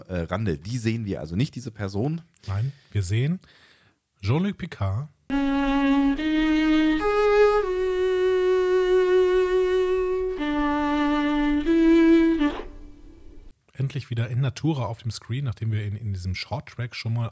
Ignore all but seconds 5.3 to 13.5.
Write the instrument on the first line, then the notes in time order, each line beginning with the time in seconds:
viola
5.30 C#4
6.18 D#4
6.99 G#4
7.62 F#4
10.38 D4
11.65 E4
12.39 D4